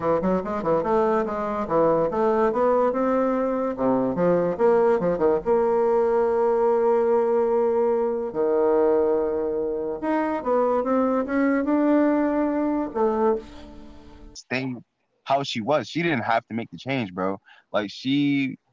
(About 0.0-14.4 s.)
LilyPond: \new Staff \with { instrumentName = "bassoon" } { \time 4/4 \tempo 4 = 144 e8 fis8 gis8 e8 a4 gis4 | e4 a4 b4 c'4~ | c'4 c4 f4 ais4 | f8 dis8 ais2.~ |
ais1 | dis1 | dis'4 b4 c'4 cis'4 | d'2. a4 | }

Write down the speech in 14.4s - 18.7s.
stayed how she was. She didn't have to make the change, bro. Like she